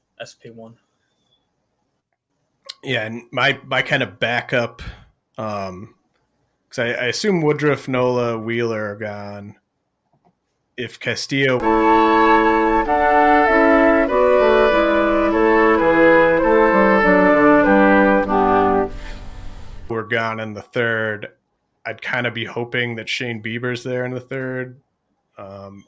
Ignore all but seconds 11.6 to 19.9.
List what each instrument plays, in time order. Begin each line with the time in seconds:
11.60 bassoon A3, clarinet E4, oboe C#5, flute A5
12.85 bassoon D4, clarinet D4, oboe A4, flute F#5
13.45 bassoon C#4, clarinet E4, flute E5
14.07 bassoon B3, clarinet F#4, oboe B4, flute D5
14.39 bassoon A3
14.70 bassoon G#3, clarinet E4
15.31 bassoon A3, oboe A4, flute C#5
15.77 bassoon E3, oboe G#4, flute B4
16.37 bassoon A3, oboe A4, flute C5
16.72 bassoon G3
17.02 bassoon F#3, clarinet D4, flute D5
17.32 bassoon D3
17.63 bassoon G3, oboe G4, flute B4
18.23 bassoon G2, clarinet B3, oboe D4, flute G4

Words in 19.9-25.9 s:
were gone in the third, I'd kind of be hoping that Shane Bieber's there in the third. Um,